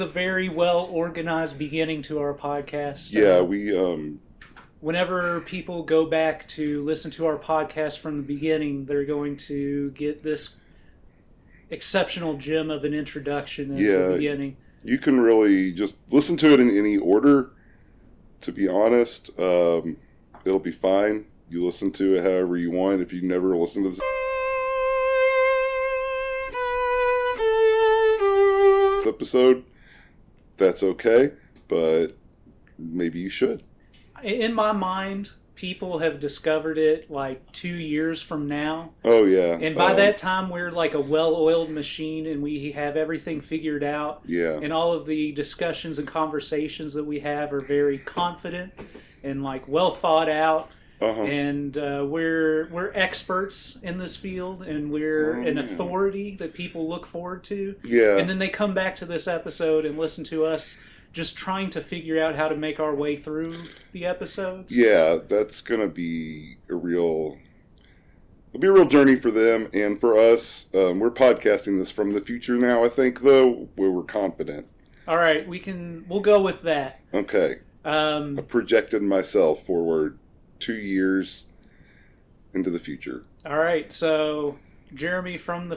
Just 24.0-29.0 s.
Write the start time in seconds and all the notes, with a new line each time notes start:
24.00 C5
26.53 B4
27.37 A4
28.19 G4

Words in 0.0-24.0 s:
a very well organized beginning to our podcast. Yeah, we um, whenever people go back to listen to our podcast from the beginning, they're going to get this exceptional gem of an introduction at Yeah. the beginning. you can really just listen to it in any order. To be honest, um, it'll be fine. You listen to it however you want. If you never listen to this